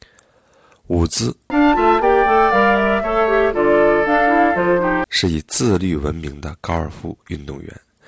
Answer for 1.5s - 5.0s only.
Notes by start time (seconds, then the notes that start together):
1.50 D4 F5 A5
1.74 A3 F4 E5
1.99 A#3 G4 D5 G5
2.25 A3 A4
2.51 G3 A#4 F5
2.76 E5
3.02 A3 A4 C#5
3.27 G4
3.53 D3 F4 A4 D5
4.05 D4 F5
4.27 E4
4.54 F3 F4 C5
4.78 D#4 G4